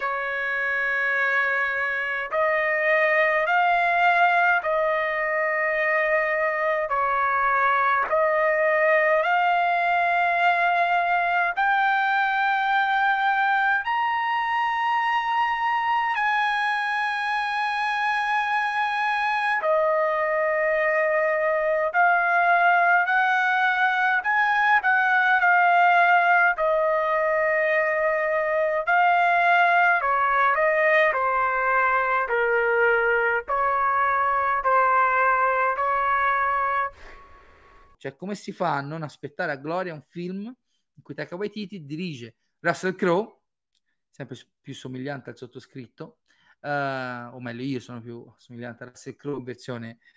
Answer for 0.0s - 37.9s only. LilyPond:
\new Staff \with { instrumentName = "trumpet" } { \time 4/4 \tempo 4 = 52 cis''2 dis''4 f''4 | dis''2 cis''4 dis''4 | f''2 g''2 | ais''2 gis''2~ |
gis''4 dis''2 f''4 | fis''4 gis''8 fis''8 f''4 dis''4~ | dis''4 f''4 cis''8 dis''8 c''4 | ais'4 cis''4 c''4 cis''4 | }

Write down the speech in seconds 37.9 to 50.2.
Cioè, come si fa a non aspettare a gloria un film in cui Taika Waititi dirige Russell Crowe, sempre più somigliante al sottoscritto, uh, o meglio io sono più somigliante a Russell Crowe in versione